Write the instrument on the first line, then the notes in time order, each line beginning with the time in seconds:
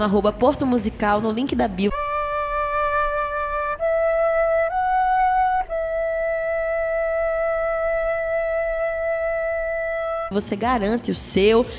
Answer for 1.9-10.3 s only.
flute
1.90 D5
3.78 E5
4.69 F#5
5.68 E5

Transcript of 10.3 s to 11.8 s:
você garante o seu.